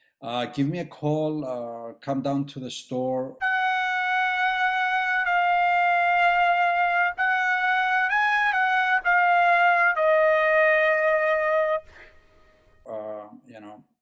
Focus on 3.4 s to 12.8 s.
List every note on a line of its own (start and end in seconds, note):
3.40 5.25 F#5
5.25 7.12 F5
7.17 8.09 F#5
8.09 8.53 G#5
8.53 9.00 F#5
9.04 9.95 F5
9.95 11.83 D#5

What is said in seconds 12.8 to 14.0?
Uh, you know,